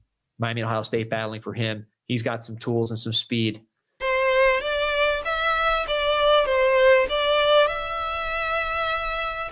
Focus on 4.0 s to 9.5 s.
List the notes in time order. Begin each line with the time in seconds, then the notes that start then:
4.00 C5
4.60 D5
5.24 E5
5.87 D5
6.45 C5
7.09 D5
7.67 E5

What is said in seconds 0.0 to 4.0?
Miami Ohio State battling for him. He's got some tools and some speed